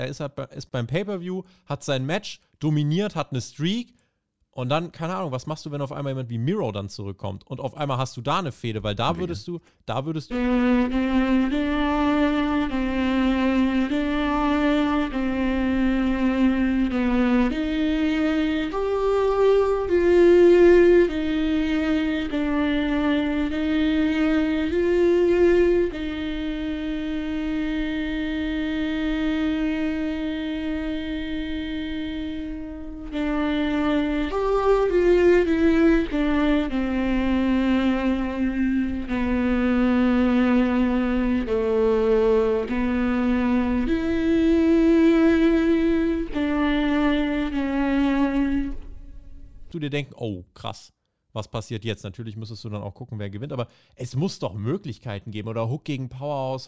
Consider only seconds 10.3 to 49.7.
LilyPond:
\new Staff \with { instrumentName = "viola" } { \time 4/4 \tempo 4 = 50 b8 c'8 d'4 c'4 d'4 | c'4. b8 dis'4 g'4 | f'4 dis'4 d'4 dis'4 | f'4 dis'2.~ |
dis'2. d'4 | g'8 f'8 e'8 d'8 c'2 | b2 a4 b4 | e'2 d'4 cis'4 | }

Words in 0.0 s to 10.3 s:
Er ist, halt, ist beim Pay-Per-View, hat sein Match dominiert, hat eine Streak. Und dann, keine Ahnung, was machst du, wenn auf einmal jemand wie Miro dann zurückkommt? Und auf einmal hast du da eine Fehde, weil da würdest du, da würdest